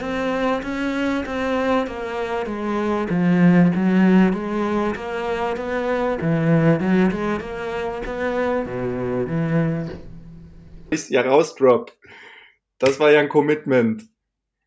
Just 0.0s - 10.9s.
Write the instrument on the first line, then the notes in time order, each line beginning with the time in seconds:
cello
0.00 C4
0.62 C#4
1.25 C4
1.87 A#3
2.45 G#3
3.09 F3
3.75 F#3
4.33 G#3
4.95 A#3
5.56 B3
6.21 E3
6.80 F#3
7.11 G#3
7.40 A#3
8.05 B3
8.65 B2
9.26 E3